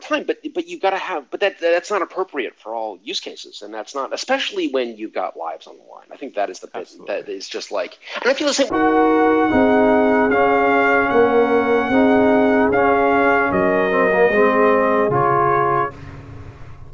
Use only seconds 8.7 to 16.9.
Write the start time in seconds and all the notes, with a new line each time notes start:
8.70 D#4 F#4 A#4 F#5
9.49 C4 D#4 G#4
10.29 C#4 F5
11.09 A#3 A#4 F#5
11.89 C4 D#4 G#4
12.70 C#4 F5
13.50 F#3 A#4 D#5
13.90 C4
14.12 A#3
14.29 G#3 C4 G#4
15.09 C#3 F4 C#5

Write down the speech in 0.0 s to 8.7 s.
time, but but you've got to have. But that that's not appropriate for all use cases, and that's not especially when you've got lives on the line. I think that is the bit that is just like, and I feel the same.